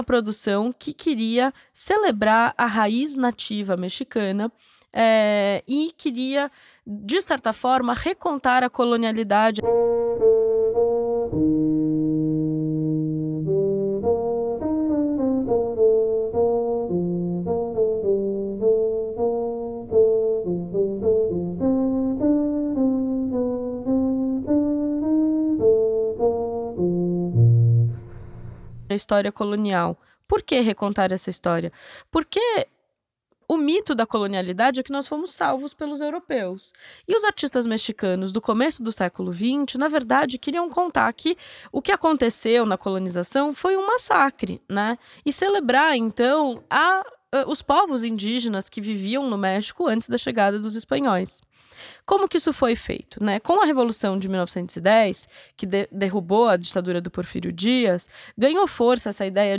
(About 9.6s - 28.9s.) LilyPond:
\new Staff \with { instrumentName = "tuba" } { \time 4/4 \tempo 4 = 105 ais4 a4 ais4 dis4~ | dis2~ dis8. g4 ais16~ | ais8. dis'8 d'8 c'8 ais8 a4 ais16~ | ais8. f4 ais8 a8 g4 a16~ |
a8. ais4~ ais16 a4 f8 g8 | a8 f8 c'4 d'4 c'4 | b4 c'4 d'4 dis'4 | a4 ais4 f4 ais,4 | }